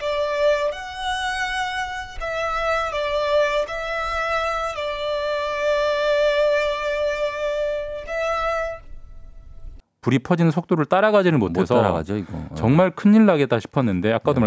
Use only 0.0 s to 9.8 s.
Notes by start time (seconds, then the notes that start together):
0.00 D5
0.71 F#5
2.20 E5
2.92 D5
3.68 E5
4.75 D5
8.07 E5